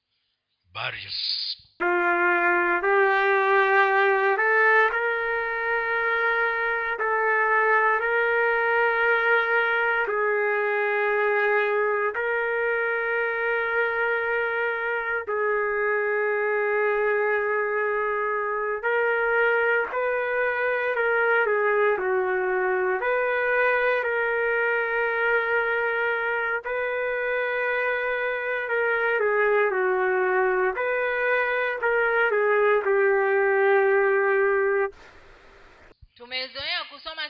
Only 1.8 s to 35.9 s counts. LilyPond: \new Staff \with { instrumentName = "trumpet" } { \time 4/4 \tempo 4 = 58 f'4 g'4. a'8 ais'4~ | ais'4 a'4 ais'2 | gis'2 ais'2~ | ais'4 gis'2.~ |
gis'8 ais'4 b'4 ais'8 gis'8 fis'8~ | fis'8 b'4 ais'2~ ais'8 | b'2 ais'8 gis'8 fis'4 | b'4 ais'8 gis'8 g'2 | }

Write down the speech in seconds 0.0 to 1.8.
burials.